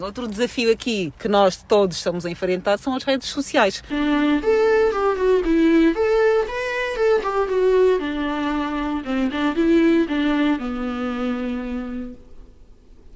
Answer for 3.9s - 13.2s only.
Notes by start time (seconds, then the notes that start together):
3.90 D4
4.42 A4
4.92 G4
5.16 F#4
5.44 E4
5.95 A4
6.47 B4
6.96 A4
7.23 G4
7.48 F#4
7.99 D4
9.04 C4
9.31 D4
9.55 E4
10.08 D4
10.59 B3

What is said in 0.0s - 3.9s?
Outro desafio aqui que nós todos estamos a enfrentar são as redes sociais.